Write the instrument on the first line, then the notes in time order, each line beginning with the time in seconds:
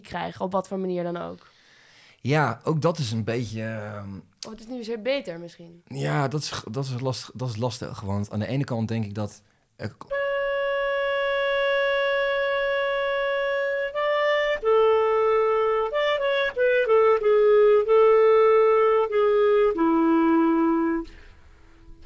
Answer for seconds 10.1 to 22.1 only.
clarinet
10.10 C#5
13.93 D5
14.62 A4
15.91 D5
16.19 C#5
16.55 B4
16.86 A4
17.20 G#4
17.85 A4
19.09 G#4
19.74 E4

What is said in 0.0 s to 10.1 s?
krijgen, op wat voor manier dan ook. Ja, ook dat is een beetje... Of het is per se beter misschien. Ja, dat is, dat, is lastig, dat is lastig. Want aan de ene kant denk ik dat eh,